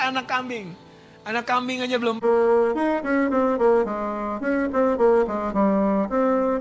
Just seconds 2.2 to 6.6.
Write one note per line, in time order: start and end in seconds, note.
2.22 2.74 A#3
2.74 3.02 D#4
3.03 3.30 C#4
3.30 3.58 C4
3.58 3.84 A#3
3.84 4.40 G#3
4.40 4.68 C#4
4.73 4.97 C4
4.97 5.25 A#3
5.27 5.53 G#3
5.53 6.08 G3
6.09 6.60 C4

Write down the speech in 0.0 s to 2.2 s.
anak kambing. Anak kambing aja belum